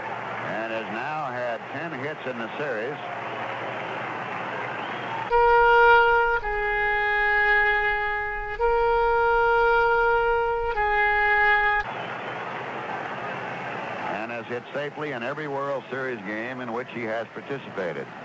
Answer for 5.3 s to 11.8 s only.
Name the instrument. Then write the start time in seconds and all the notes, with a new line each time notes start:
oboe
5.30 A#4
6.42 G#4
8.58 A#4
10.75 G#4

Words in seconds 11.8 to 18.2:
And has hit safely in every World Series game in which he has participated.